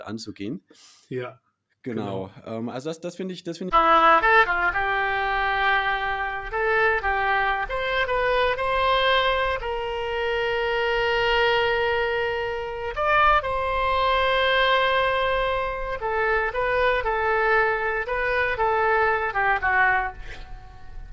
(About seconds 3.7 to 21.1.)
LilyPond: \new Staff \with { instrumentName = "oboe" } { \time 4/4 \tempo 4 = 117 e'4 a'8 f'8 g'2~ | g'4. a'4 g'4~ g'16 c''16~ | c''8 b'4 c''2 ais'8~ | ais'1~ |
ais'2 d''4 c''4~ | c''1 | a'4 b'4 a'2 | b'4 a'4. g'8 fis'4 | }